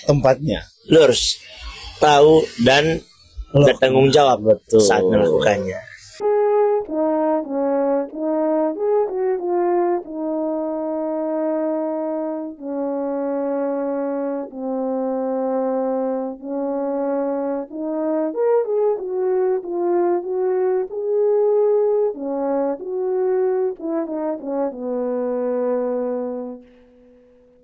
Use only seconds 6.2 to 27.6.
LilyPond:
\new Staff \with { instrumentName = "horn" } { \time 4/4 \tempo 4 = 94 gis'4 dis'4 cis'4 dis'4 | gis'8 fis'8 f'4 dis'2~ | dis'2 cis'2~ | cis'4 c'2. |
cis'2 dis'4 ais'8 gis'8 | fis'4 f'4 fis'4 gis'4~ | gis'4 cis'4 fis'4. e'8 | dis'8 cis'8 b2. | }